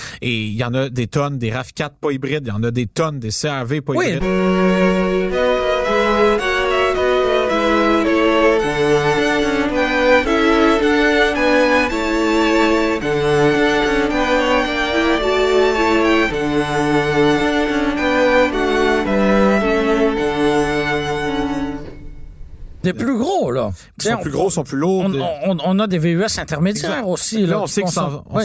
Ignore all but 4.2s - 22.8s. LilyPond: <<
  \new Staff \with { instrumentName = "violin" } { \time 4/4 \tempo 4 = 109 cis''2 dis''4 e''4 | fis''8 e''8 dis''4 e''4 cis''4 | fis''2 g''4 e''4 | fis''4 gis''4 a''2 |
fis''2 g''2 | a''4. g''8 fis''2~ | fis''4 g''4 fis''4 e''4~ | e''4 fis''2. | }
  \new Staff \with { instrumentName = "violin" } { \time 4/4 ais'2 b'2 | cis''4 b'2 a'4~ | a'2 b'4 a'4~ | a'4 b'4 cis''2 |
a'2 b'8 cis''8 d''4~ | d''4 cis''4 a'2~ | a'4 b'4 fis'4 b'4 | a'1 | }
  \new Staff \with { instrumentName = "viola" } { \time 4/4 fis'2. gis'4 | fis'2 e'2 | d'2. e'4 | d'2 e'2 |
d'2.~ d'8 e'8 | fis'4 e'4 d'2~ | d'1 | cis'4 d'2 cis'4 | }
  \new Staff \with { instrumentName = "cello" } { \time 4/4 fis2 b8 ais8 gis4 | ais4 b8 a8 gis4 a4 | d4 d'8 cis'8 b4 cis'4 | d'4 b4 a2 |
d4 d'8 cis'8 b4 ais4 | a2 d2 | d'8 cis'8 b4 a4 g4 | a4 d2. | }
>>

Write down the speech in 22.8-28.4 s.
des plus gros, là. Ils sont plus gros, sont plus lourds. On, des- on- on a des VUS intermédiaires Exact. aussi. Là, Là, on sait qu'on s'en Oui.